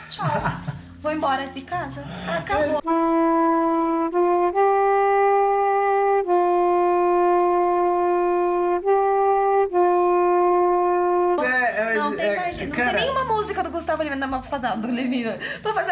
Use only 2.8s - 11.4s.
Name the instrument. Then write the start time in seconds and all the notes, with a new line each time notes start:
saxophone
2.84 E4
4.09 F4
4.51 G4
6.23 F4
8.81 G4
9.68 F4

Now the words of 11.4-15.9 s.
Mas é, mas não tem é, mais. Não cara- tem nenhuma música do Gustavo Lima não, pra fazer, do Lima, pra fazer